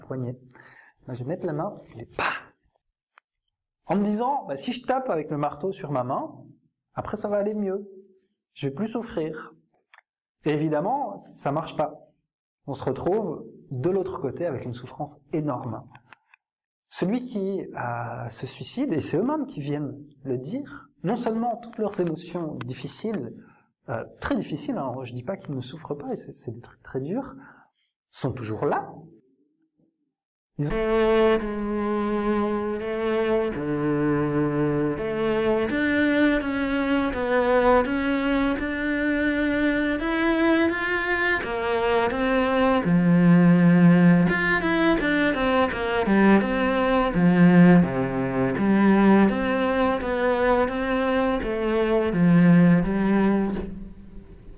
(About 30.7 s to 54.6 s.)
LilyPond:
\new Staff \with { instrumentName = "cello" } { \time 4/4 \tempo 4 = 84 a4 gis2 a4 | d2 a4 d'4 | cis'4 b4 cis'4 d'4~ | d'4 e'4 f'4 ais4 |
c'4 f2 f'8 e'8 | d'8 c'8 ais8 g8 c'4 f4 | c4 g4 c'4 b4 | c'4 a4 f4 g4 | }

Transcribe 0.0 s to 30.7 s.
poignet. Ben, je vais mettre la main, et pas. En me disant, bah, si je tape avec le marteau sur ma main, après ça va aller mieux. Je vais plus souffrir. Évidemment, ça marche pas. On se retrouve de l'autre côté avec une souffrance énorme. Celui qui euh, se suicide, et c'est eux-mêmes qui viennent le dire, non seulement toutes leurs émotions difficiles, euh, très difficiles, hein, je dis pas qu'ils ne souffrent pas, et c'est des trucs très durs, sont toujours là. Ils